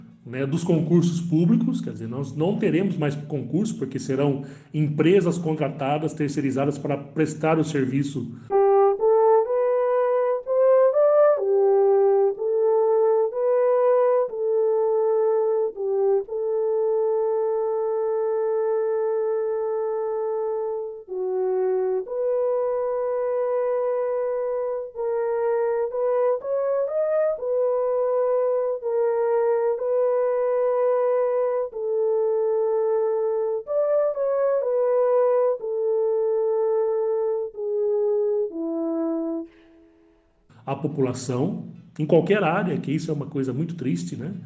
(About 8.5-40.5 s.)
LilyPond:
\new Staff \with { instrumentName = "horn" } { \time 4/4 \tempo 4 = 62 g'8 a'8 b'4 c''8 d''8 g'4 | a'4 b'4 a'4. g'8 | a'1~ | a'4 fis'4 b'2~ |
b'4 ais'4 b'8 cis''8 dis''8 b'8~ | b'4 ais'4 b'2 | a'2 d''8 cis''8 b'4 | a'2 gis'4 e'4 | }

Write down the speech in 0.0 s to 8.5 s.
né, dos concursos públicos, quer dizer, nós não teremos mais concurso, porque serão empresas contratadas, terceirizadas para prestar o serviço